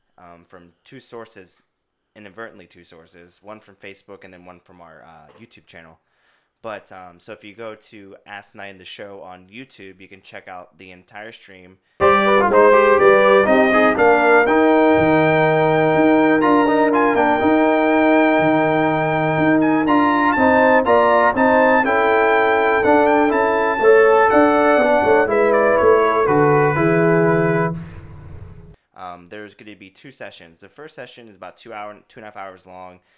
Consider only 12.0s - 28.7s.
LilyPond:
<<
  \new Staff \with { instrumentName = "trumpet" } { \time 4/4 \tempo 4 = 122 d''4 c''4 d''4 dis''4 | f''4 g''2.~ | g''4 ais''4 gis''8 g''4.~ | g''2.~ g''8 gis''8 |
ais''4 a''4 ais''4 a''4 | g''2 fis''8 g''8 a''4~ | a''4 fis''2 e''8 d''8 | cis''4 b'2. | }
  \new Staff \with { instrumentName = "horn" } { \time 4/4 c''8 b'8 c''4 b'4 g'8 dis'8 | ais'1~ | ais'1~ | ais'1~ |
ais'4 c''4 d''4 c''4 | a'1 | cis''4 d''4. cis''8 b'4~ | b'8 a'4. gis'2 | }
  \new Staff \with { instrumentName = "trombone" } { \time 4/4 g'8. f'16 dis'8 g'4. dis'8 gis'8 | d'4 dis'2.~ | dis'4 f'8 dis'8 f'8 d'8 dis'4~ | dis'1 |
f'4 dis'4 f'4 dis'4 | e'2 d'4 e'4 | a'2 d'4 e'4~ | e'4 fis'4 e'2 | }
  \new Staff \with { instrumentName = "tuba" } { \time 4/4 g4 gis4 g4 c'4 | ais4 dis'4 dis2 | dis'4 d'4. ais8 dis'4~ | dis'4 dis2 dis'4 |
d'4 c'4 ais4 c'4 | cis'2 d'4 cis'4 | a4 d'4 b8 a8 gis4 | a4 d4 e2 | }
>>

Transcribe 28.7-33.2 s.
Um, there's going to be two sessions. The first session is about two hour, two and a half hours long.